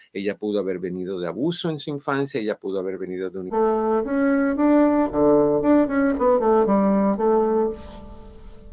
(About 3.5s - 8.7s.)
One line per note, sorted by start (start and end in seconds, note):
3.50 4.03 A3
4.04 4.56 C#4
4.56 5.08 D4
5.11 5.61 D3
5.61 5.87 D4
5.87 6.13 C#4
6.17 6.39 B3
6.39 6.65 A3
6.66 7.17 G3
7.17 7.69 A3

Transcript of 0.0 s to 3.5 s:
Ella pudo haber venido de abuso en su infancia, ella pudo haber venido de una